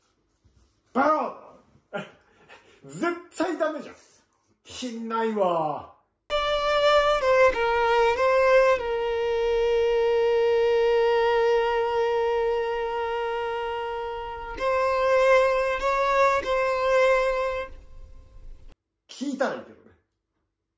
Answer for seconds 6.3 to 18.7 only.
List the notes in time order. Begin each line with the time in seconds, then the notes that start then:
6.30 D5
7.21 C5
7.54 A#4
8.16 C5
8.78 A#4
14.58 C5
15.79 C#5
16.43 C5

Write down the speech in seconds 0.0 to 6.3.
バロー絶対ダメじゃん。品ないわ。